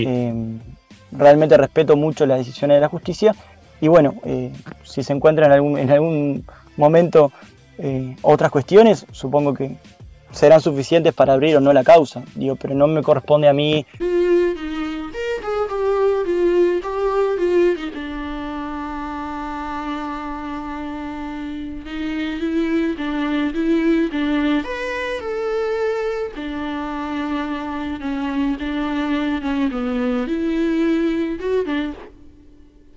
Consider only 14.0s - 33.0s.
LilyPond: \new Staff \with { instrumentName = "viola" } { \time 4/4 \tempo 4 = 107 f'4 dis'4 ais'8 gis'8 g'4 | f'4 g'4 f'8. dis'16 d'4~ | d'1~ | d'2 dis'4 e'4 |
d'4 e'4 d'4 b'4 | a'2 d'2~ | d'4 cis'4 d'4. cis'8 | b4 e'2 fis'8 d'8 | }